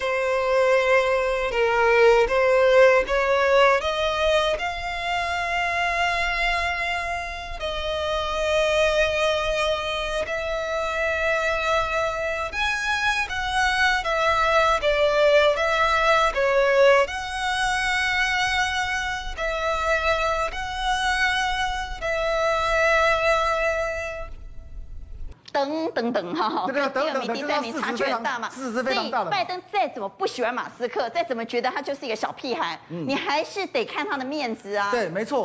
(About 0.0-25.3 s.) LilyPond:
\new Staff \with { instrumentName = "violin" } { \time 4/4 \tempo 4 = 79 c''2 ais'4 c''4 | cis''4 dis''4 f''2~ | f''2 dis''2~ | dis''4. e''2~ e''8~ |
e''8 gis''4 fis''4 e''4 d''8~ | d''8 e''4 cis''4 fis''4.~ | fis''4. e''4. fis''4~ | fis''4 e''2. | }